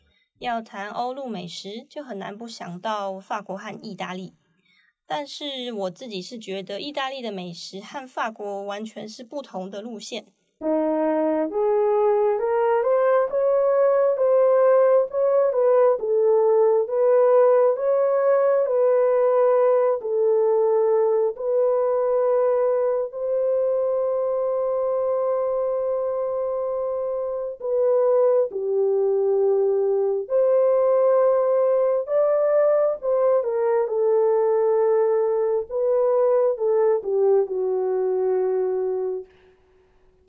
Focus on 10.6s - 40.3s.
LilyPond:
\new Staff \with { instrumentName = "horn" } { \time 4/4 \tempo 4 = 67 dis'4 gis'4 ais'8 c''8 cis''4 | c''4 cis''8 b'8 a'4 b'4 | cis''4 b'4. a'4. | b'2 c''2~ |
c''2. b'4 | g'2 c''2 | d''4 c''8 ais'8 a'2 | b'4 a'8 g'8 fis'2 | }